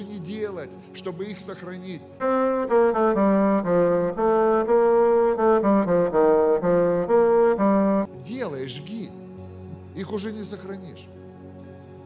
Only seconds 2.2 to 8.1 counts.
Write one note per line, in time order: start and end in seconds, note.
2.20 2.67 C4
2.69 2.93 A#3
2.93 3.14 A3
3.14 3.63 G3
3.63 4.12 F3
4.16 4.65 A3
4.66 5.36 A#3
5.36 5.61 A3
5.61 5.85 G3
5.85 6.10 F3
6.11 6.60 D#3
6.61 7.07 F3
7.07 7.55 A#3
7.57 8.05 G3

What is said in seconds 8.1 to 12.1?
Делай, жги. Их уже не сохранишь.